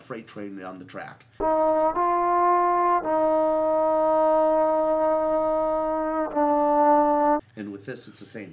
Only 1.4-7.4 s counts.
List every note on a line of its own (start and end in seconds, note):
1.40 1.94 D#4
1.94 3.03 F4
3.03 6.30 D#4
6.31 7.40 D4